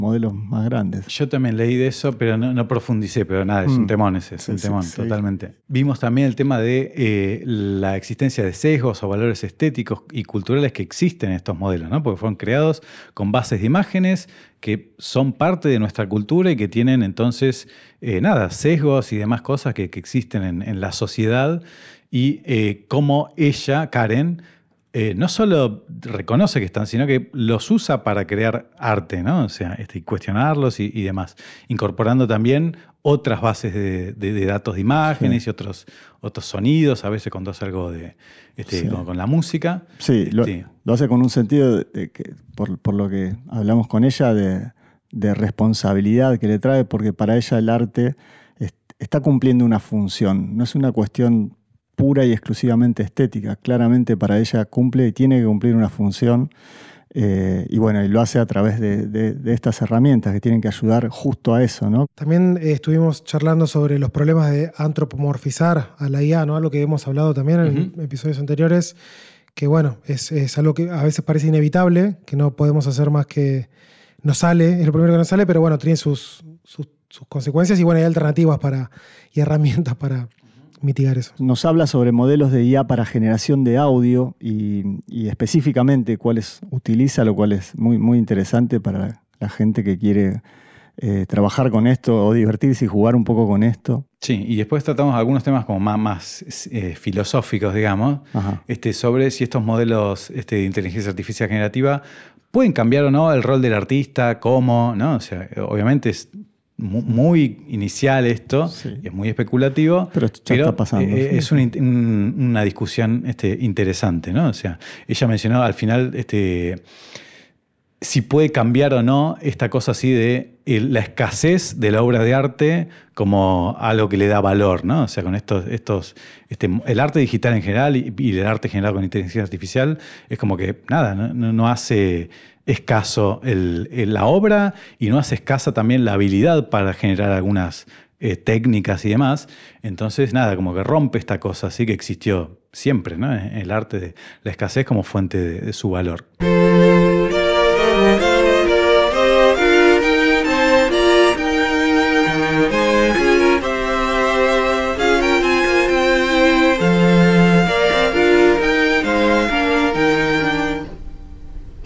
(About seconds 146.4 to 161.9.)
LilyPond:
<<
  \new Staff \with { instrumentName = "violin" } { \time 4/4 \tempo 4 = 133 c''2 d''4 dis''4 | f''8 dis''8 d''4 dis''4 f''4 | g''4 a''4 ais''4 g''4~ | g''2 gis''2 |
e''2. f''8 g''8 | gis''4 g''2 f''4~ | f''2. g''4 | f''2 g''2 | }
  \new Staff \with { instrumentName = "violin" } { \time 4/4 a'2 ais'2 | c''4 ais'4 c''4 ais'4~ | ais'4 c''4 d''4 ais'4~ | ais'2 c''4 gis'8 ais'8 |
c''2. gis'8 ais'8 | c''1~ | c''4 d''4 ais'2 | c''4 ais'2. | }
  \new Staff \with { instrumentName = "viola" } { \time 4/4 f'2. g'4 | f'2 g'4 f'4 | dis'2 f'4 dis'4~ | dis'2. f'4 |
g'2. f'4~ | f'2 e'4 a'4~ | a'4 ais'4 f'4 dis'4~ | dis'4 d'4 dis'4 d'4 | }
  \new Staff \with { instrumentName = "cello" } { \time 4/4 f2 ais4 a8 g8 | a4 ais4 c'4 d'4 | dis'4 c'4 ais4 dis'4~ | dis'4 dis4 gis4 cis'4 |
c'2. cis'4 | c'8 ais8 c'2 f4~ | f4 ais8 c'8 d'4 dis'4 | gis4 ais4 dis2 | }
>>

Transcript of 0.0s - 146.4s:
modelos más grandes. Yo también leí de eso, pero no, profundicé, pero nada, es un mm. temón ese, es un temón, totalmente. Vimos también el tema de eh, la existencia de sesgos o valores estéticos y culturales que existen en estos modelos, ¿no? porque fueron creados con bases de imágenes que son parte de nuestra cultura y que tienen entonces, eh, nada, sesgos y demás cosas que, existen en, la sociedad y eh, cómo ella, Karen, eh, no solo reconoce que están, sino que los usa para crear arte, ¿no? O sea, este, cuestionarlos y, demás, incorporando también otras bases de, datos de imágenes y otros, otros sonidos, a veces cuando hace algo de, este, con, la música. Sí, lo, hace con un sentido, de, que, por, lo que hablamos con ella, de, responsabilidad que le trae, porque para ella el arte está cumpliendo una función, no es una cuestión pura y exclusivamente estética. Claramente para ella cumple y tiene que cumplir una función. Eh, y bueno, y lo hace a través de, estas herramientas que tienen que ayudar justo a eso, ¿no? También eh, estuvimos charlando sobre los problemas de antropomorfizar a la IA, ¿no? Algo que hemos hablado también en episodios anteriores, que bueno, es, algo que a veces parece inevitable, que no podemos hacer más que nos sale, es lo primero que nos sale, pero bueno, tiene sus, sus, sus consecuencias y bueno, hay alternativas para, y herramientas para, mitigar eso. Nos habla sobre modelos de IA para generación de audio y, específicamente cuáles utiliza, lo cual es muy, muy interesante para la gente que quiere eh, trabajar con esto o divertirse y jugar un poco con esto. Sí, y después tratamos algunos temas como más, más eh, filosóficos, digamos, este, sobre si estos modelos este, de inteligencia artificial generativa pueden cambiar o no el rol del artista, cómo, ¿no? O sea, obviamente es muy inicial esto, es muy especulativo, pero, está pasando, eh, es una, discusión este, interesante, ¿no? O sea, ella mencionó al final este, si puede cambiar o no esta cosa así de la escasez de la obra de arte como algo que le da valor, ¿no? O sea, con estos, estos este, el arte digital en general y, el arte generado con inteligencia artificial es como que nada, no hace escaso la obra y no hace escasa también la habilidad para generar algunas eh, técnicas y demás. Entonces, nada, como que rompe esta cosa así que existió siempre, ¿no? El arte de la escasez como fuente de, su valor.